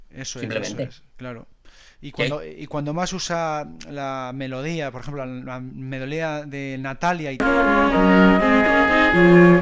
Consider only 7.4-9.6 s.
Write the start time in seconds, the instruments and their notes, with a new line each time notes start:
7.40 cello A#3, viola C#4, oboe F4, flute C#5
7.64 cello G#3
7.90 cello F#3, oboe A#4, flute D#5
8.40 cello G#3, viola C4, oboe G#4
8.64 cello A#3, viola C#4
8.88 cello C4, viola D#4
9.12 cello F3, viola F4, flute C#5